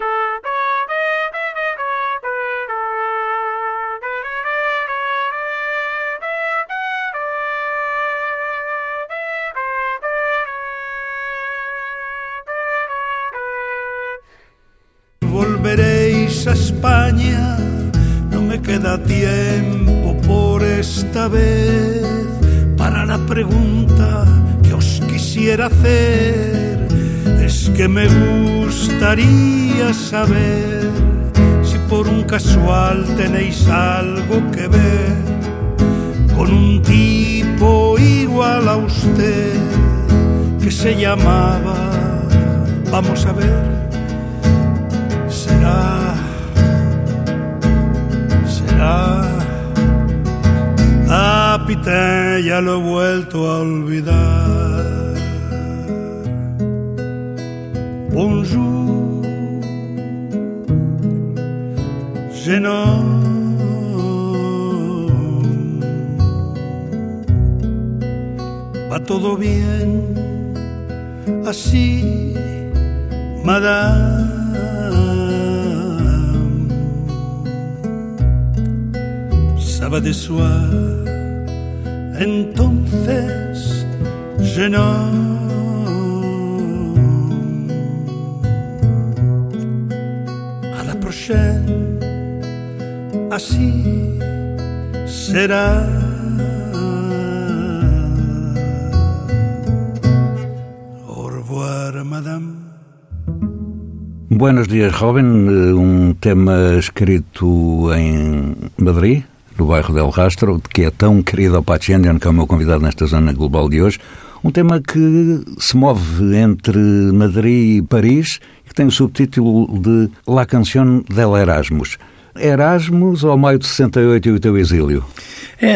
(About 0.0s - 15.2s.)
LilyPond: \new Staff \with { instrumentName = "trumpet" } { \time 4/4 \tempo 4 = 135 a'4 cis''4 dis''4 e''8 dis''8 | cis''4 b'4 a'2~ | a'4 b'8 cis''8 d''4 cis''4 | d''2 e''4 fis''4 |
d''1~ | d''8 e''4 c''4 d''4 cis''8~ | cis''1 | d''4 cis''4 b'2 | }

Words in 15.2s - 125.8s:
volveréis a España. No me queda tiempo por esta vez para la pregunta que os quisiera hacer. Es que me gustaría saber si por un casual tenéis algo que ver con un tipo igual a usted que se llamaba, vamos a ver, Pité, ya lo he vuelto a olvidar. Bonjour, jeune homme. va todo bien así, madame. De soi, entonces, jeune. À la prochaine, así será. Au revoir, madame. Buenos dias, Robin. Eh, Um tema escrito em Madrid, no bairro del Rastro, que é tão querido ao Pachendian, que é o meu convidado nesta zona global de hoje. Um tema que se move entre Madrid e Paris e que tem o subtítulo de La Canción del Erasmus. Erasmus ao maio de 68 e o teu exílio? É,